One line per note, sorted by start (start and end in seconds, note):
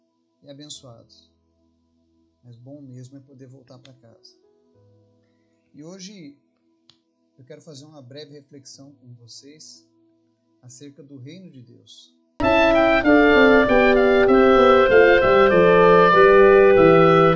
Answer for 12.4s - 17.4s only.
12.40 13.02 C#4
12.40 13.02 E4
12.40 13.02 E5
12.40 12.74 A5
12.74 13.03 G5
13.02 13.33 D4
13.02 13.67 A4
13.02 14.30 D5
13.02 13.65 F5
13.34 13.65 C4
13.67 14.27 B3
13.67 14.91 G4
13.67 13.95 G5
13.95 14.26 F5
14.27 14.56 C4
14.27 16.12 C5
14.27 14.89 E5
14.56 14.87 B3
14.89 15.20 A3
14.89 15.20 F4
14.89 15.21 F5
15.20 15.51 G3
15.20 15.50 G4
15.20 15.49 E5
15.49 16.13 F3
15.49 16.11 A4
15.49 16.73 D5
16.11 16.76 G3
16.11 17.35 G4
16.11 17.35 B4
16.76 17.35 E3
16.76 17.35 E5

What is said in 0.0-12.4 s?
e abençoados. Mas bom mesmo é poder voltar para casa. E hoje eu quero fazer uma breve reflexão com vocês acerca do reino de Deus,